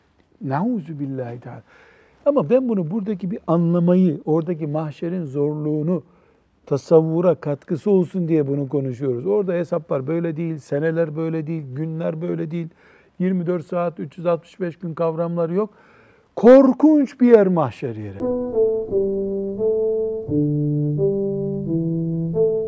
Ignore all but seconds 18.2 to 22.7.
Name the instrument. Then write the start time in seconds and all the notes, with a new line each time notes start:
tuba
18.20 B3
18.52 A3
18.90 G3
19.57 A3
20.28 D3
20.97 G3
21.66 E3
22.33 A3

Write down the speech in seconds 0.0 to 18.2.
Nauzu billahi teala. Ama ben bunu buradaki bir anlamayı, oradaki mahşerin zorluğunu tasavvura katkısı olsun diye bunu konuşuyoruz. Orada hesaplar böyle değil, seneler böyle değil, günler böyle değil. 24 saat, 365 gün kavramları yok. Korkunç bir yer mahşer yeri.